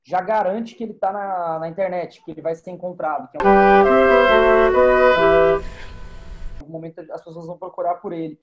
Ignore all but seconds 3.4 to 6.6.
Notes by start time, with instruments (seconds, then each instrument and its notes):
3.40 bassoon G3, clarinet G4, oboe B4, flute G5
3.83 bassoon C4, oboe C5, flute E5
4.08 bassoon B3
4.27 bassoon A3, clarinet F#4
4.73 bassoon B3, oboe B4, flute D#5
5.14 bassoon E3, clarinet G4, flute E5